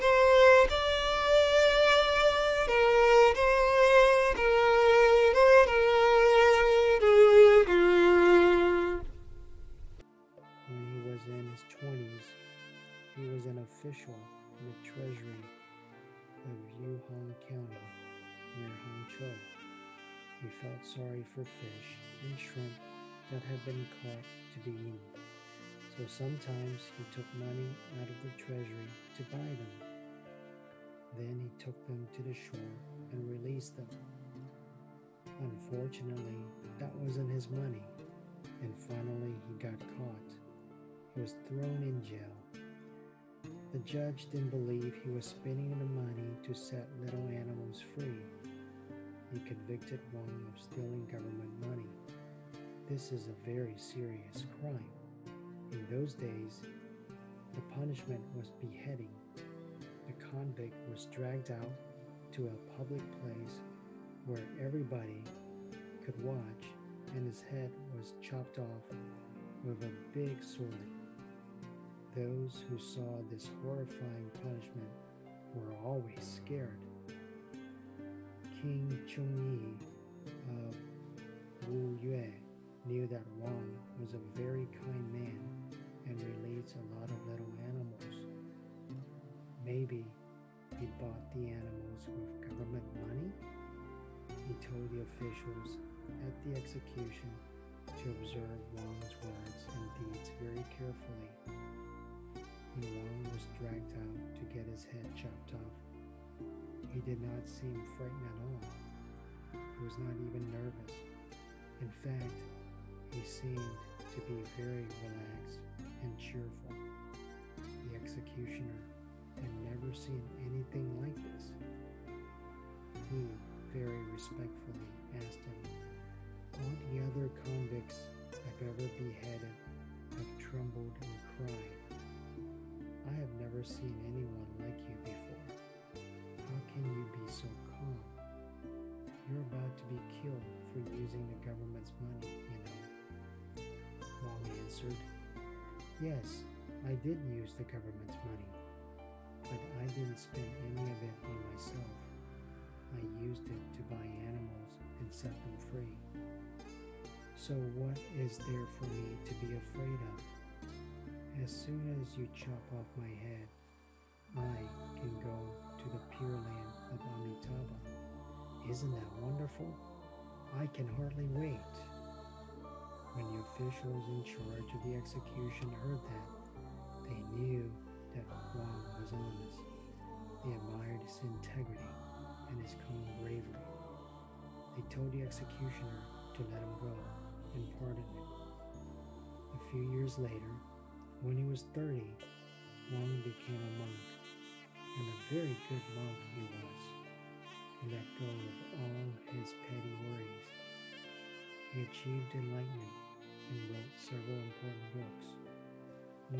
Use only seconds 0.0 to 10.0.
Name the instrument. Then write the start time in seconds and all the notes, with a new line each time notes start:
violin
0.00 C5
0.69 D5
2.67 A#4
3.35 C5
4.36 A#4
5.33 C5
5.66 A#4
6.99 G#4
7.67 F4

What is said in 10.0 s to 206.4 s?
When he was in his 20s, he was an official in the treasury of Yuhang County near Hangzhou. He felt sorry for fish and shrimp that had been caught to be eaten. So sometimes he took money out of the treasury to buy them. Then he took them to the shore and released them. Unfortunately, that wasn't his money, and finally he got caught. He was thrown in jail. The judge didn't believe he was spending the money to set little animals free. He convicted one of stealing government money. This is a very serious crime. In those days, the punishment was beheading. The convict was dragged out to a public place where everybody could watch, and his head was chopped off with a big sword. Those who saw this horrifying punishment were always scared. King Chongyi of Wu Yue knew that Wang was a very kind man and released a lot of little animals. Maybe he bought the animals with government money? He told the officials at the execution to observe Wang's words and deeds very carefully. Wang was dragged out to get his head chopped off, he did not seem frightened at all. He was not even nervous. In fact, he seemed to be very relaxed and cheerful. The executioner had never seen anything like this. He very respectfully asked him, All the other convicts I've ever beheaded have trembled and cried. Never seen anyone like you before. How can you be so calm? You're about to be killed for using the government's money, you know. Wang answered, Yes, I did use the government's money, but I didn't spend any of it on myself. I used it to buy animals and set them free. So, what is there for me to be afraid of? As soon as you chop off my head, I can go to the Pure Land of Amitabha. Isn't that wonderful? I can hardly wait. When the officials in charge of the execution heard that, they knew that Wang was honest. They admired his integrity and his calm bravery. They told the executioner to let him go and pardon him. A few years later, when he was 30, Wang became a monk, and a very good monk he was. He let go of all his petty worries. He achieved enlightenment and wrote several important books. When